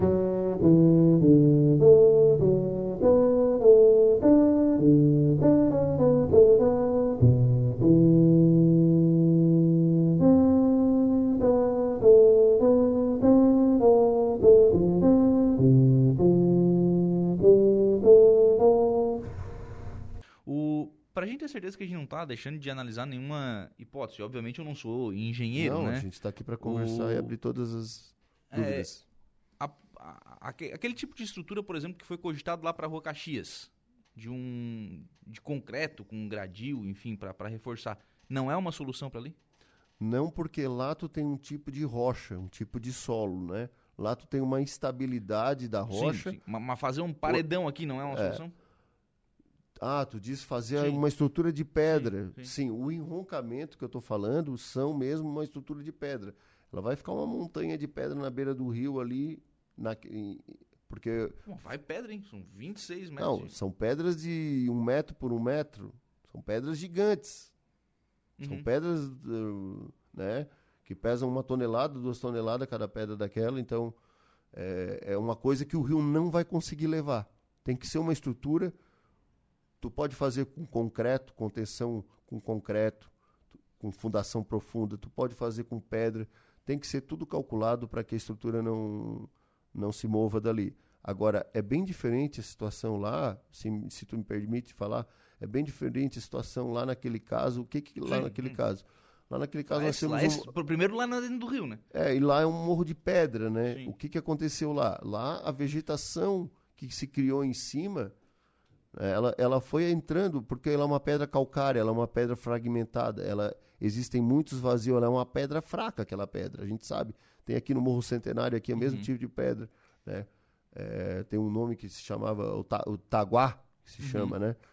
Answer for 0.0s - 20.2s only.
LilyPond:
\new Staff \with { instrumentName = "tuba" } { \time 4/4 \tempo 4 = 100 fis4 e4 d4 a4 | fis4 b4 a4 d'4 | d4 d'8 cis'8 b8 a8 b4 | b,4 e2.~ |
e4 c'2 b4 | a4 b4 c'4 ais4 | a8 f8 c'4 c4 f4~ | f4 g4 a4 ais4 | }